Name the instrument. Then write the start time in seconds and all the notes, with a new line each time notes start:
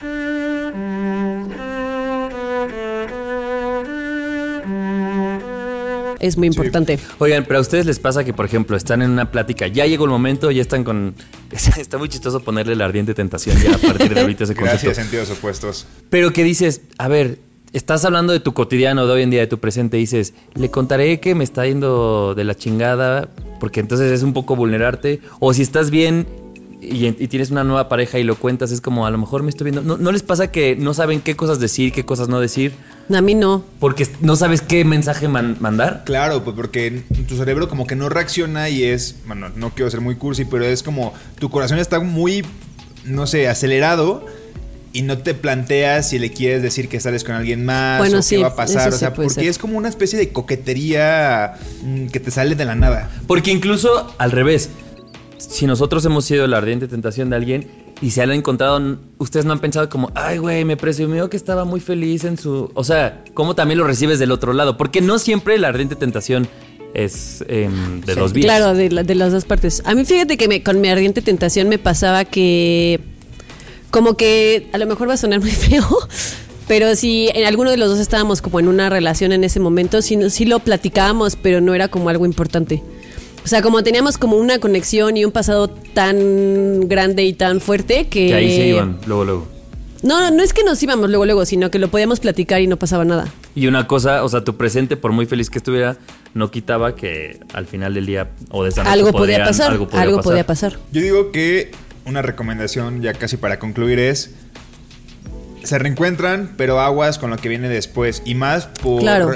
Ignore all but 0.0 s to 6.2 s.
cello
0.01 D4
0.72 G3
1.57 C4
2.31 B3
2.70 A3
3.09 B3
3.85 D4
4.64 G3
5.40 B3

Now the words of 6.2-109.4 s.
es muy importante. Oigan, pero a ustedes les pasa que, por ejemplo, están en una plática, ya llegó el momento, ya están con... Está muy chistoso ponerle la ardiente tentación ya a partir de ahorita ese concepto. Gracias, sentidos opuestos. Pero que dices, a ver, estás hablando de tu cotidiano de hoy en día, de tu presente, y dices, le contaré que me está yendo de la chingada, porque entonces es un poco vulnerarte. O si estás bien y, y tienes una nueva pareja y lo cuentas, es como, a lo mejor me estoy viendo. ¿No, no les pasa que no saben qué cosas decir, qué cosas no decir? A mí no. Porque no sabes qué mensaje man- mandar. Claro, pues porque tu cerebro como que no reacciona y es, bueno, no quiero ser muy cursi, pero es como tu corazón está muy, no sé, acelerado y no te planteas si le quieres decir que sales con alguien más Bueno, o sí, qué va a pasar, o sea, porque ser. es como una especie de coquetería mm, que te sale de la nada. Porque incluso al revés, si nosotros hemos sido la ardiente tentación de alguien y se han encontrado, ustedes no han pensado como, ay, güey, me presumió que estaba muy feliz en su. O sea, ¿cómo también lo recibes del otro lado? Porque no siempre la ardiente tentación es em, de los vías. Claro, de, la- de las dos partes. A mí fíjate que me- con mi ardiente tentación me pasaba que como que a lo mejor va a sonar muy feo, pero si en alguno de los dos estábamos como en una relación en ese momento, sí, sí lo platicábamos, pero no era como algo importante. O sea, como teníamos como una conexión y un pasado tan grande y tan fuerte que... Que ahí se iban, luego, luego. No, no, no es que nos íbamos luego, luego, sino que lo podíamos platicar y no pasaba nada. Y una cosa, o sea, tu presente, por muy feliz que estuviera, no quitaba que al final del día o de esa noche Algo podía pasar, algo algo podía podía pasar. pasar. Yo digo que una recomendación ya casi para concluir es se reencuentran, pero aguas con lo que viene después y más por Claro.